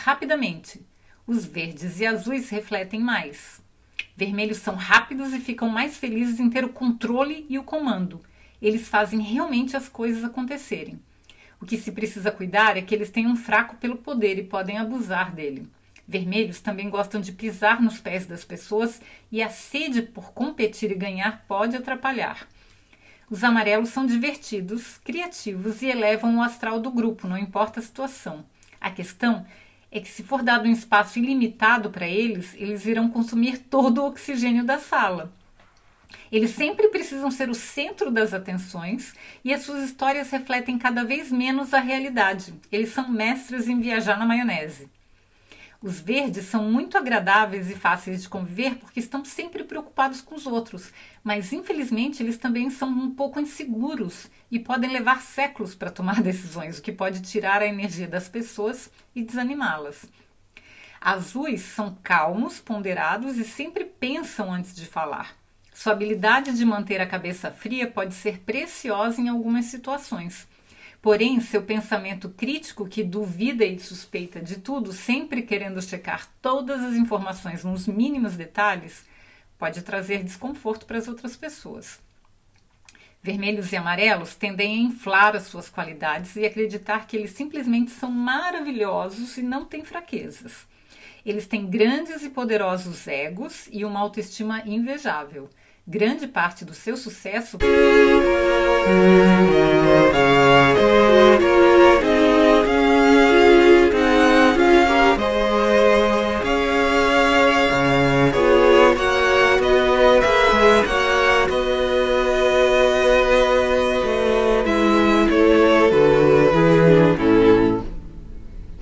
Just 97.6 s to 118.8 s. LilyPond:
<<
  \new Staff \with { instrumentName = "violin" } { \time 4/4 \tempo 4 = 95 cis''2. dis''4 | f''4 dis''4 cis''4 dis''4 | f''2 fis''4 f''4 | dis''2 f''2~ |
f''4 cis''4 fis''4 dis''4 | e''4 fis''4 dis''2~ | dis''2. e''4 | cis''4 b'2 a'4 | }
  \new Staff \with { instrumentName = "violin" } { \time 4/4 gis'4 ais'2~ ais'8 c''8 | cis''4 c''4 ais'4 gis'4~ | gis'2.~ gis'8 ais'8 | c''2 cis''2~ |
cis''4 gis'4 cis''4 b'4~ | b'4 cis''4 b'2~ | b'1 | a'2 gis'4 e'4 | }
  \new Staff \with { instrumentName = "viola" } { \time 4/4 f'2 fis'2 | gis'4. fis'8 f'4 dis'4 | cis'4 f'4 dis'4 f'8 g'8 | gis'1~ |
gis'4 f'4 fis'2 | gis'4 fis'2.~ | fis'2. e'4~ | e'4 fis'4 e'8 d'8 cis'4 | }
  \new Staff \with { instrumentName = "cello" } { \time 4/4 cis'4 ais4 fis4 dis4 | cis4 gis4 ais4 c'4 | cis'2 c'4 cis'4 | gis2 cis'2 |
cis4 b4 ais4 b4 | ais8 gis8 ais4 b2~ | b2 a4 gis4 | a4 d4 e4 a,4 | }
>>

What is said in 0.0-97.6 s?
rapidamente. Os verdes e azuis refletem mais. Vermelhos são rápidos e ficam mais felizes em ter o controle e o comando. Eles fazem realmente as coisas acontecerem. O que se precisa cuidar é que eles têm um fraco pelo poder e podem abusar dele. Vermelhos também gostam de pisar nos pés das pessoas e a sede por competir e ganhar pode atrapalhar. Os amarelos são divertidos, criativos e elevam o astral do grupo, não importa a situação. A questão é que, se for dado um espaço ilimitado para eles, eles irão consumir todo o oxigênio da sala. Eles sempre precisam ser o centro das atenções e as suas histórias refletem cada vez menos a realidade. Eles são mestres em viajar na maionese. Os verdes são muito agradáveis e fáceis de conviver porque estão sempre preocupados com os outros, mas infelizmente eles também são um pouco inseguros e podem levar séculos para tomar decisões, o que pode tirar a energia das pessoas e desanimá-las. Azuis são calmos, ponderados e sempre pensam antes de falar. Sua habilidade de manter a cabeça fria pode ser preciosa em algumas situações. Porém, seu pensamento crítico, que duvida e suspeita de tudo, sempre querendo checar todas as informações nos mínimos detalhes, pode trazer desconforto para as outras pessoas. Vermelhos e amarelos tendem a inflar as suas qualidades e acreditar que eles simplesmente são maravilhosos e não têm fraquezas. Eles têm grandes e poderosos egos e uma autoestima invejável. Grande parte do seu sucesso